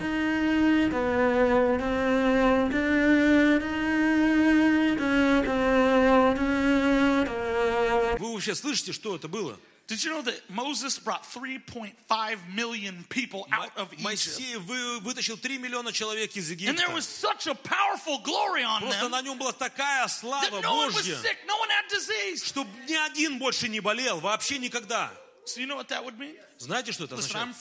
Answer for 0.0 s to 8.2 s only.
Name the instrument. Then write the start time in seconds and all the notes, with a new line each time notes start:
cello
0.00 D#4
0.91 B3
1.79 C4
2.71 D4
3.60 D#4
4.98 C#4
5.46 C4
6.36 C#4
7.26 A#3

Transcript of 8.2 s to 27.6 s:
Вы вообще слышите, что это было? Did you know that Moses brought 3.5 million people out of Egypt? Моисей вы- вытащил 3 миллиона человек из And Египта. there was such a powerful glory on Просто them на нем была такая that слава no one was Божья, sick, no one had disease. что ни один больше не болел, вообще никогда. So you know what that would mean? Знаете, что это Listen, I'm, означает?